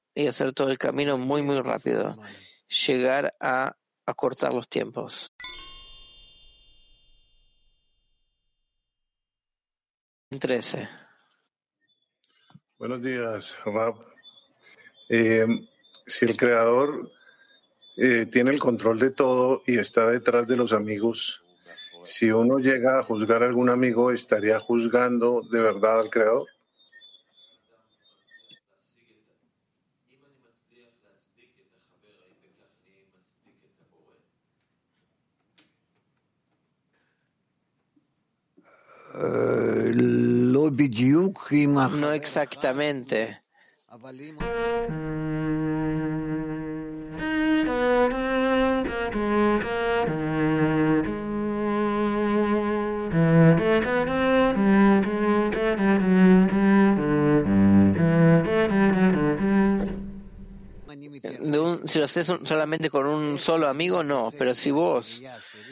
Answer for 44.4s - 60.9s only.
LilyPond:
\new Staff \with { instrumentName = "cello" } { \time 4/4 \tempo 4 = 124 ais4 dis2.~ | dis4.~ dis16 dis'4 b4 c'16~ | c'4~ c'16 ais8 gis4 ais4 dis16~ | dis4.~ dis16 gis2~ gis16~ |
gis2 e4 a8 b8 | c'4 g4 gis4 a8 g8 | fis4 g4 d4 g,4 | e4 a8 g8 fis8 d8 g4 | }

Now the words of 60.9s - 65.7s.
Si lo haces solamente con un solo amigo, no. Pero si vos,